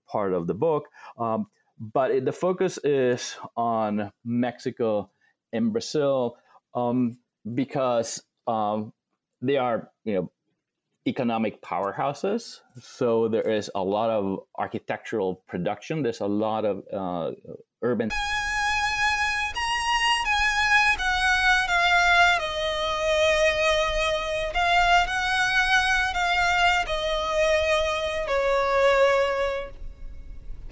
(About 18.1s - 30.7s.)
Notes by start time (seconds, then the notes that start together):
18.10 G#5
19.54 A#5
20.25 G#5
20.98 F#5
21.67 F5
22.39 D#5
24.54 F5
25.06 F#5
26.13 F5
26.86 D#5
28.27 C#5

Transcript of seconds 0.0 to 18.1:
part of the book. Um, but it, the focus is on Mexico and Brazil um, because um, they are you know economic powerhouses. So there is a lot of architectural production. There's a lot of uh, urban